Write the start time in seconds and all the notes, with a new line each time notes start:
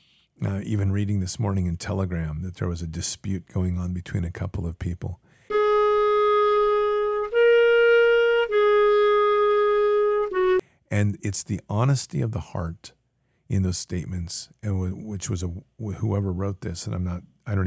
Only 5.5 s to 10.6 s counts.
5.50 G#4
7.31 A#4
8.48 G#4
10.30 F#4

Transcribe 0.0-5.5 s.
uh, even reading this morning in Telegram that there was a dispute going on between a couple of people.